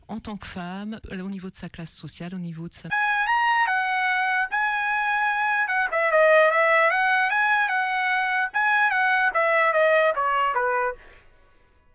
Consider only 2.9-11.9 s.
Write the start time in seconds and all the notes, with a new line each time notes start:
2.90 G#5
3.26 A#5
3.67 F#5
4.50 G#5
5.67 F#5
5.91 E5
6.11 D#5
6.51 E5
6.90 F#5
7.30 G#5
7.68 F#5
8.53 G#5
8.90 F#5
9.33 E5
9.73 D#5
10.15 C#5
10.54 B4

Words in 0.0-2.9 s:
En tant que femme, euh, au niveau de sa classe sociale, au niveau de sa